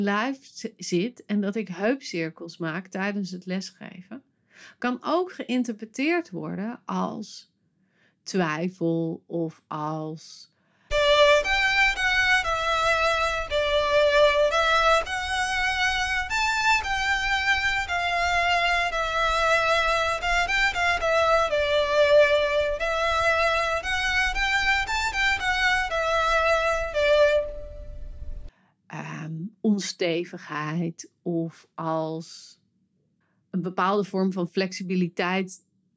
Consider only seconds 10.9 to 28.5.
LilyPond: \new Staff \with { instrumentName = "violin" } { \time 4/4 \tempo 4 = 116 d''4 g''4 fis''4 e''4~ | e''4 d''2 e''4 | fis''2~ fis''8 a''4 g''8~ | g''4. f''2 e''8~ |
e''2 f''8 g''8 f''8 e''8~ | e''8 d''2~ d''8 e''4~ | e''4 fis''4 g''4 a''8 g''8 | fis''4 e''2 d''4 | }